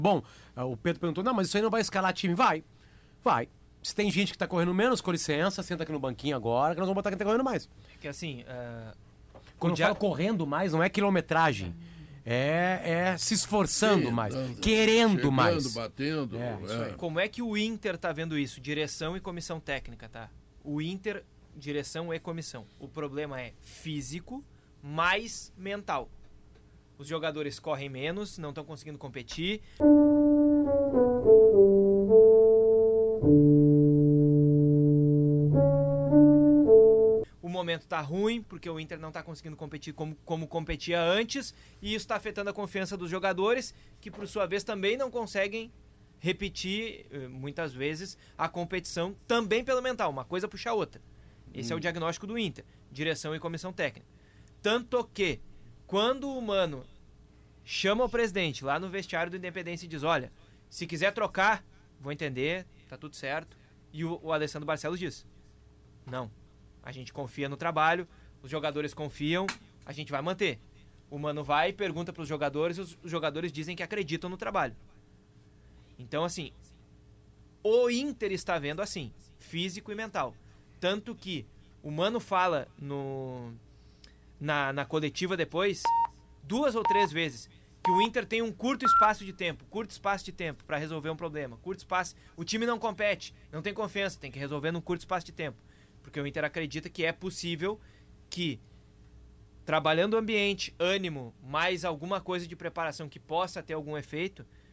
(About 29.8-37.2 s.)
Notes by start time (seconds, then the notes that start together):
29.80 D4
30.64 C#4
30.93 B3
31.25 A3
31.52 G3
32.08 A3
33.23 D3
35.53 C#4
36.10 D4
36.65 A3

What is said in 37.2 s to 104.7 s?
O momento tá ruim, porque o Inter não tá conseguindo competir como, como competia antes. E isso está afetando a confiança dos jogadores, que por sua vez também não conseguem repetir, eh, muitas vezes, a competição também pelo mental. Uma coisa puxa a outra. Esse é o diagnóstico do Inter, direção e comissão técnica. Tanto que, quando o Mano chama o presidente lá no vestiário do Independência e diz: Olha, se quiser trocar, vou entender, tá tudo certo. E o, o Alessandro Barcelos diz: Não, a gente confia no trabalho, os jogadores confiam, a gente vai manter. O Mano vai, pergunta para os jogadores os, os jogadores dizem que acreditam no trabalho. Então, assim, o Inter está vendo assim, físico e mental. Tanto que o Mano fala no na, na coletiva depois, duas ou três vezes, que o Inter tem um curto espaço de tempo, curto espaço de tempo para resolver um problema, curto espaço. O time não compete, não tem confiança, tem que resolver num curto espaço de tempo. Porque o Inter acredita que é possível que trabalhando o ambiente, ânimo, mais alguma coisa de preparação que possa ter algum efeito,